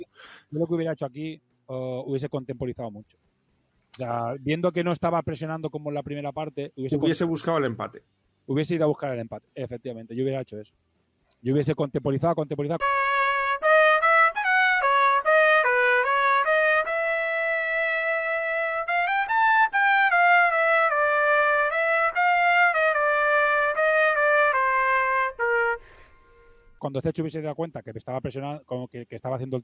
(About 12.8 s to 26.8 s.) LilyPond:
\new Staff \with { instrumentName = "trumpet" } { \time 4/4 \tempo 4 = 148 cis''2 dis''4 e''8. gis''16 | fis''4 cis''4 dis''4 b'4 | cis''4 dis''4 e''2~ | e''2. f''8 g''8 |
a''4 g''4 f''4 e''4 | d''2 e''4 f''4~ | f''8 dis''8 d''2 dis''4 | d''4 c''2 ais'4 | }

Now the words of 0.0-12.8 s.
yo lo que hubiera hecho aquí uh, hubiese contemporizado mucho. O sea, viendo que no estaba presionando como en la primera parte, hubiese, Hubiese buscado el empate. hubiese ido a buscar el empate. Efectivamente, yo hubiera hecho eso. Yo hubiese contemporizado, contemporizado.